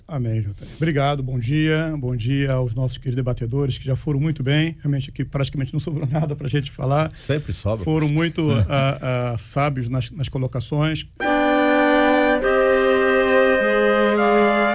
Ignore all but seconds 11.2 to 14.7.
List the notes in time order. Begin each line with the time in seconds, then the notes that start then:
11.20 B3 D4 D5 G5
12.39 C4 G4 C5 D#5
13.59 G#3 G#4
14.17 D5 F5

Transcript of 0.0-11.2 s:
Amém, Jota. Obrigado, bom dia. Bom dia aos nossos queridos debatedores que já foram muito bem. Realmente aqui praticamente não sobrou nada para a gente falar. Sempre sobra. Foram muito uh, uh, sábios nas, nas colocações.